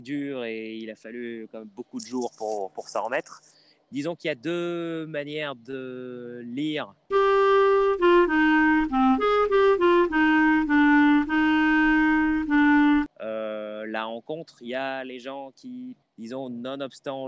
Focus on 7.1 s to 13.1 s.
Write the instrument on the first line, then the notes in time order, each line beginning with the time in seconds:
clarinet
7.10 G4
7.99 F4
8.27 D#4
8.89 C4
9.18 G#4
9.48 G4
9.78 F4
10.08 D#4
10.65 D4
11.26 D#4
12.46 D4